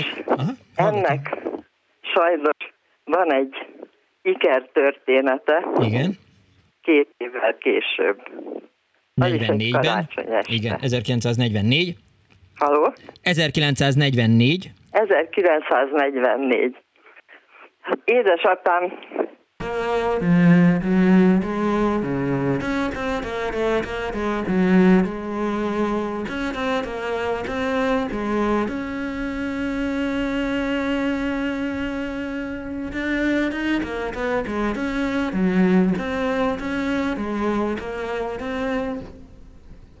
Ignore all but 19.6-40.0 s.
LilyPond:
\new Staff \with { instrumentName = "cello" } { \time 4/4 \tempo 4 = 99 ais4 f4 fis4 gis4 | cis4 cis'8 c'8 ais8 a8 ais8 gis8 | fis4 gis2 cis'8 c'8 | ais4 c'4 gis4 cis'4~ |
cis'1~ | cis'2 d'4 dis'8 ais8 | b8 gis8 cis'4 fis4 c'4 | cis'4 gis4 ais4 c'4 | }